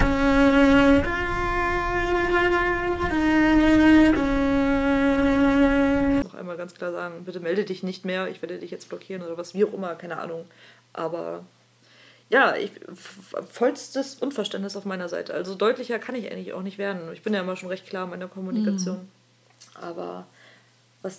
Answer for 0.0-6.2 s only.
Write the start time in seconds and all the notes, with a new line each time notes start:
0.00 C#4
1.04 F4
3.10 D#4
4.15 C#4